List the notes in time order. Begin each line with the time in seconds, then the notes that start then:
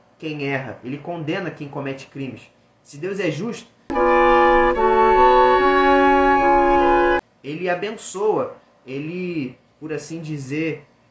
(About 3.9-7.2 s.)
3.90 B3 F4 D5 G#5
4.74 A3 F#4 C#5 A5
5.14 B3
5.58 C#4 G#5
6.38 C#3 F4
6.80 B4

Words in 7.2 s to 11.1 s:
ele abençoa, ele, por assim dizer,